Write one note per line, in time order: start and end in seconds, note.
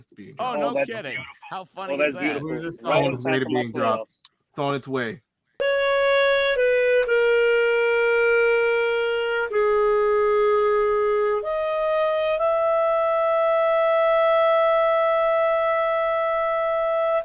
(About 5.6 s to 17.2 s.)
5.60 6.56 C#5
6.56 7.04 B4
7.06 9.48 A#4
9.50 11.42 G#4
11.42 12.38 D#5
12.38 17.22 E5